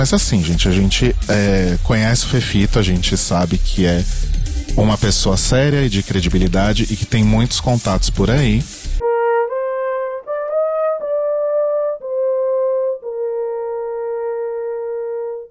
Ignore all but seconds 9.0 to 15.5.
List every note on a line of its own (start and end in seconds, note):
9.00 9.48 A#4
9.48 10.23 C5
10.26 10.49 D5
10.49 10.99 D#5
11.00 12.00 D5
12.00 13.00 C5
13.02 15.50 A#4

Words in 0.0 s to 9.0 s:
Mas assim, gente, a gente é, conhece o Fefito, a gente sabe que é uma pessoa séria e de credibilidade e que tem muitos contatos por aí,